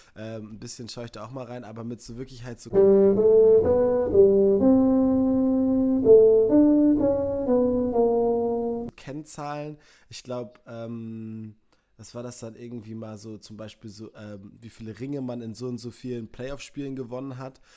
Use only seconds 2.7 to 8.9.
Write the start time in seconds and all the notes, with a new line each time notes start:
2.73 G3
3.15 A3
3.63 B3
4.12 G3
4.59 C4
6.05 A3
6.49 D4
6.99 C#4
7.46 B3
7.93 A#3